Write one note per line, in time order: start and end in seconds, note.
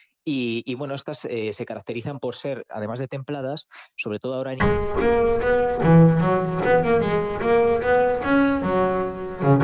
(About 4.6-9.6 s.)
4.60 4.96 G#3
5.00 5.40 A#3
5.41 5.81 B3
5.83 6.20 E3
6.20 6.60 F#3
6.64 6.83 B3
6.83 7.00 A#3
7.00 7.41 G#3
7.41 7.81 A#3
7.81 8.22 B3
8.24 8.62 C#4
8.62 9.42 F#3
9.42 9.62 C#3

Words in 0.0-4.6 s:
Y, bueno, estas eh, se caracterizan por ser, además de templadas, sobre todo ahora en